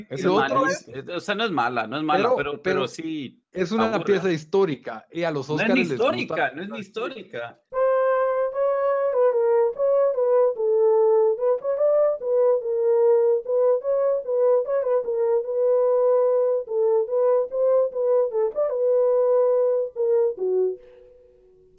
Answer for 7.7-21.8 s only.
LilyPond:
\new Staff \with { instrumentName = "horn" } { \time 4/4 \tempo 4 = 147 c''2 cis''4. b'8 | ais'4 cis''4 b'4 a'4~ | a'4 b'8 cis''8 d''4 b'4 | ais'2 b'4 cis''4 |
b'4 cis''8 b'8 ais'4 b'4~ | b'2 a'4 b'4 | c''4 b'4 a'8 d''8 b'4~ | b'2 ais'4 fis'4 | }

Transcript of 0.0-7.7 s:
Es o sea, no es mala, no es mala, pero, pero, sí. Es una pieza histórica y a los Oscars. No es ni histórica, no es ni histórica.